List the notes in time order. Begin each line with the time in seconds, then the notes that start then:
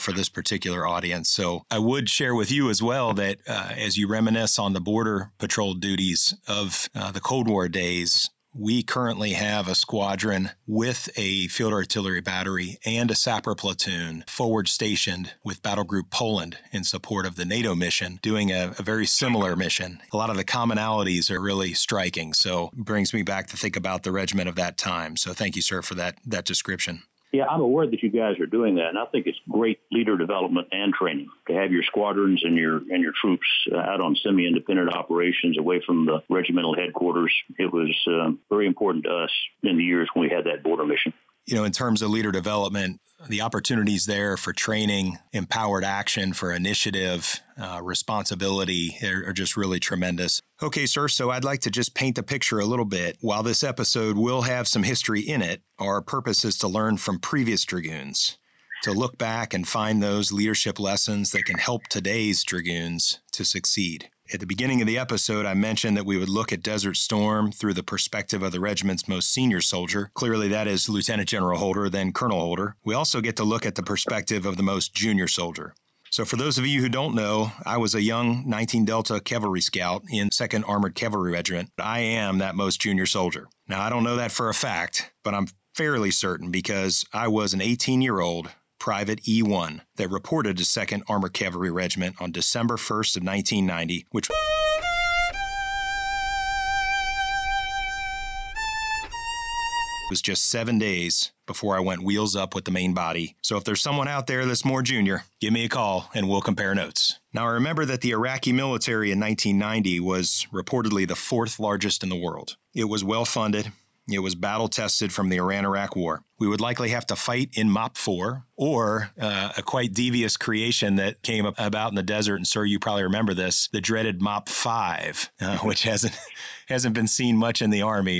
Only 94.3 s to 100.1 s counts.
94.30 D#5
94.82 F5
95.32 G5
98.54 A5
99.11 A#5